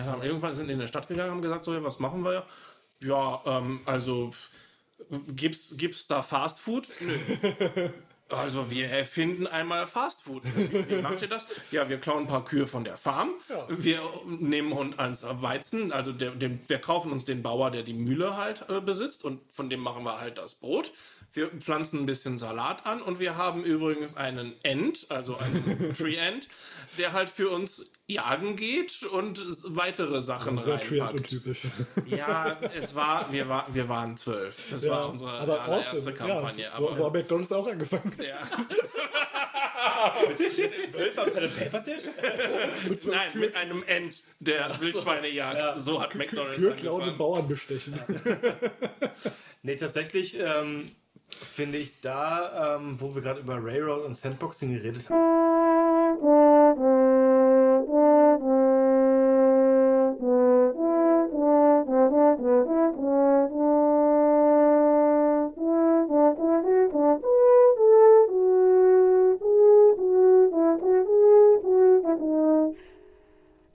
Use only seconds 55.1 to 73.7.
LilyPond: \new Staff \with { instrumentName = "horn" } { \time 4/4 \tempo 4 = 109 e'2 d'4 c'4~ | c'4 d'4 c'2~ | c'4~ c'16 b4 e'4 d'8.~ | d'16 c'8 d'8 b8 e'8 cis'4 d'8.~ |
d'2. e'4 | d'8 e'8 fis'8 d'8 b'4 a'4 | fis'2 gis'4 fis'4 | e'8 fis'8 gis'4 fis'8. e'16 dis'4 | }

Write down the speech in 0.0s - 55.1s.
Die haben irgendwann sind in die Stadt gegangen und haben gesagt, so, ja, was machen wir? Ja, ähm, also, gibt's, gibt's da Fast Food? Nö. Also wir erfinden einmal Fast Food. Wie, wie macht ihr das? Ja, wir klauen ein paar Kühe von der Farm. Wir nehmen uns ans Weizen, also der, den, wir kaufen uns den Bauer, der die Mühle halt äh, besitzt und von dem machen wir halt das Brot. Wir pflanzen ein bisschen Salat an und wir haben übrigens einen Ent, also einen Tree Ent, der halt für uns jagen geht und weitere Sachen Sehr reinpackt. Triathlon-typisch. Ja, es war, wir, war, wir waren zwölf. Das war unsere aber allererste awesome. Kampagne. Ja, so, aber, so hat McDonalds auch angefangen. ja. Zwölf am Pen and Paper Tisch? Nein, mit einem End der Wildschweine jagt. So hat McDonalds Kühe klauen und. Bauern bestechen. Nee, tatsächlich ähm, finde ich da, ähm, wo wir gerade über Railroad und Sandboxing geredet